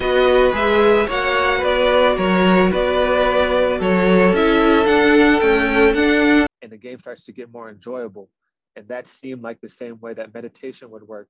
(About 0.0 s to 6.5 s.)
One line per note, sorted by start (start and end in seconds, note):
0.00 0.52 B3
0.00 0.52 F#4
0.00 1.07 B4
0.00 0.53 D#5
0.52 1.07 G#3
0.52 1.06 G#4
0.52 1.09 E5
1.07 1.62 A#3
1.07 4.32 F#4
1.07 1.58 C#5
1.07 1.64 F#5
1.58 2.17 B3
1.58 2.12 B4
1.58 2.17 D5
2.16 2.71 F#3
2.16 2.70 A#4
2.16 2.71 C#5
2.70 3.80 B3
2.70 3.78 B4
2.70 3.81 D5
3.78 4.32 F#3
3.78 6.47 A4
3.78 4.35 C#5
4.32 4.86 C#4
4.32 4.85 E4
4.32 4.85 E5
4.85 5.39 D4
4.85 5.41 D4
4.85 5.40 F#5
5.40 5.96 A3
5.40 5.94 C#4
5.40 5.93 G5
5.93 6.47 D4
5.93 6.47 F#5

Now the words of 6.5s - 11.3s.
and the game starts to get more enjoyable. And that seemed like the same way that meditation would work.